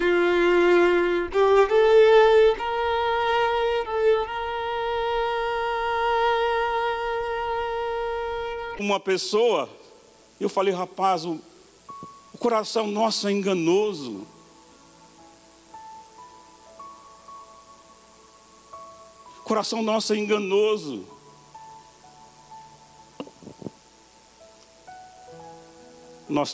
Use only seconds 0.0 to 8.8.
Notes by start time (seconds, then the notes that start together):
0.00 F4
1.32 G4
1.69 A4
2.58 A#4
3.84 A4
4.26 A#4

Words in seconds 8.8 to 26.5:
uma pessoa, eu falei, rapaz, o, o coração nosso é enganoso. O coração nosso é enganoso. Nós